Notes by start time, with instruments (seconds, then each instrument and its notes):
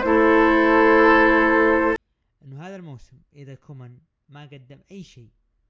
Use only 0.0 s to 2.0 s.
0.00 bassoon A3, clarinet E4, oboe A4, flute C5